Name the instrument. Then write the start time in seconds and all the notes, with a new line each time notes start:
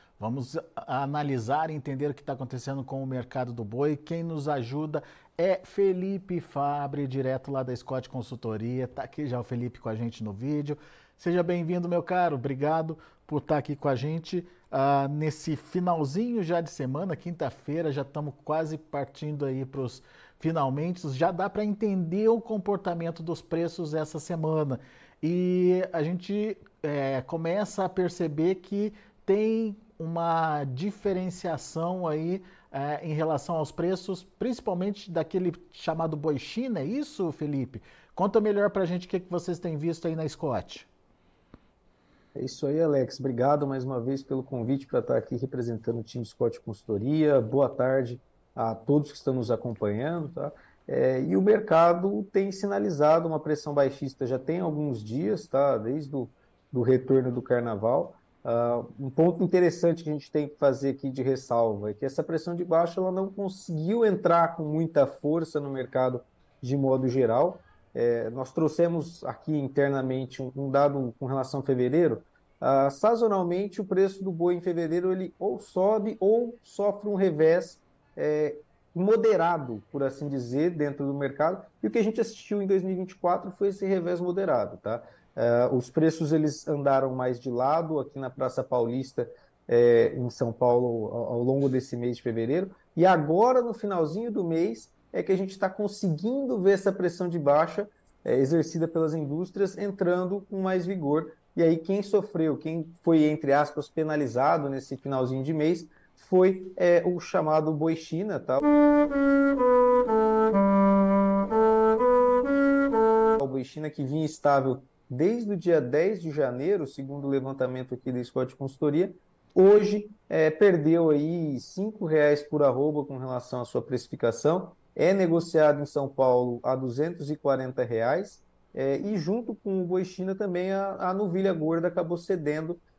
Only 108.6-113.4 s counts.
bassoon
108.60 D4
109.08 C#4
109.56 B3
110.06 A3
110.51 G3
111.49 A3
111.96 B3
112.42 C#4
112.91 A3